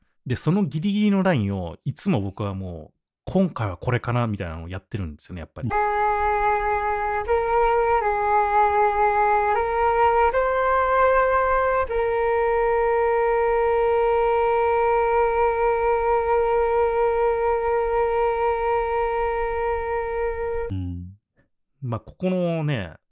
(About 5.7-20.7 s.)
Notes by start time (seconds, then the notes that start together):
5.70 G#4
7.26 A#4
8.01 G#4
9.55 A#4
10.32 C5
11.89 A#4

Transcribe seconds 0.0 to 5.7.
で、そのギリギリのラインを、いつも僕はもう、今回はこれかなみたいなのをやってるんですよね、やっぱり。